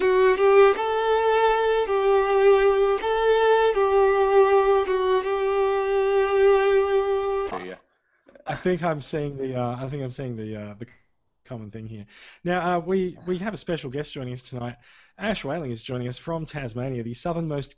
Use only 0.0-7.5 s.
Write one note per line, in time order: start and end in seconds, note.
0.00 0.37 F#4
0.37 0.74 G4
0.76 1.86 A4
1.86 2.99 G4
3.01 3.74 A4
3.74 4.86 G4
4.86 5.23 F#4
5.23 7.48 G4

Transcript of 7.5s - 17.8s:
I- to you. I think I'm seeing the uh, I think I'm seeing the uh, the common thing here. Now uh, we we have a special guest joining us tonight. Ash Whaling is joining us from Tasmania, the southernmost